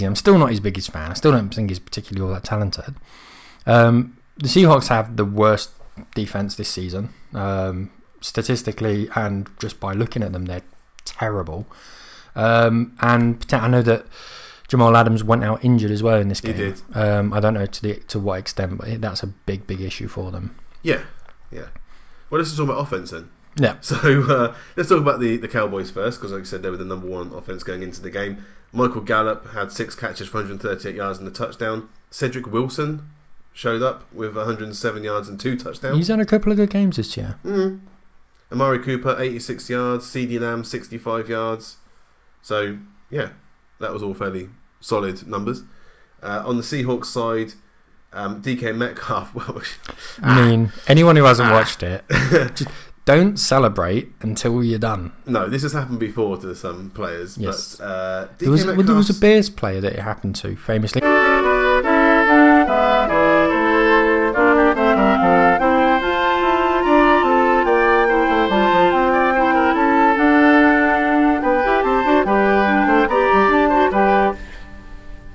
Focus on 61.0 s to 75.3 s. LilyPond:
<<
  \new Staff \with { instrumentName = "flute" } { \time 4/4 \tempo 4 = 144 d''2 e''4 fis''4 | e''4 d''4 c''2 | d''4 e''4 f''4 g''4 | a''2 ais''4 a''4 |
g''2 a''4 g''4~ | g''4 a''4 fis''2~ | fis''4 g''4 a''4 g''4~ | g''4 ais''4 a''4 g''4 | }
  \new Staff \with { instrumentName = "oboe" } { \time 4/4 a'4 b'4 a'2 | b'4 gis'4 a'2 | f'8 g'8 c''8 ais'8 a'4 c''4~ | c''2 d''4 a'4 |
d''4 c''2~ c''8 d''8 | c''8 ais'8 a'2.~ | a'4 b'4 c''4 b'4~ | b'8 c''8 d''4. c''8 b'4 | }
  \new Staff \with { instrumentName = "clarinet" } { \time 4/4 fis'2 e'4 d'4 | b4 e'2. | d'4 c'2 e'4 | f'1~ |
f'4 e'4 f'2 | e'2 d'2~ | d'4. g'4 fis'8 g'4 | d'4 g'4. fis'8 g'4 | }
  \new Staff \with { instrumentName = "bassoon" } { \time 4/4 d'8 cis'8 b4 cis'4 d'4 | gis4 e4 a2 | ais4 a8 g8 f4 c'4 | f'4 e'4 d'4 c'4 |
ais4. a8 g8 f8 c'4~ | c'4 cis'4 d'2~ | d'4 b8 e'8 c'8 d'8 g4~ | g8 a8 b8 g8 d'4 g4 | }
>>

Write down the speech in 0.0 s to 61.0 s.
I'm still not his biggest fan. I still don't think he's particularly all that talented. Um, the Seahawks have the worst defense this season, um, statistically, and just by looking at them, they're terrible. Um, and I know that Jamal Adams went out injured as well in this game. He did. Um, I don't know to the to what extent, but that's a big, big issue for them. Yeah, yeah. Well, let's just talk about offense then. Yeah. So uh, let's talk about the, the Cowboys first, because like I said, they were the number one offense going into the game. Michael Gallup had six catches for 138 yards and a touchdown. Cedric Wilson showed up with 107 yards and two touchdowns. He's had a couple of good games this year. Mm. Amari Cooper, 86 yards. CeeDee Lamb, 65 yards. So, yeah, that was all fairly solid numbers. Uh, on the Seahawks side, um, DK Metcalf, well, I mean, anyone who hasn't Ah. watched it, just don't celebrate until you're done. no, this has happened before to some players, Yes. but uh, There was, well, there was a Bears player that it happened to famously,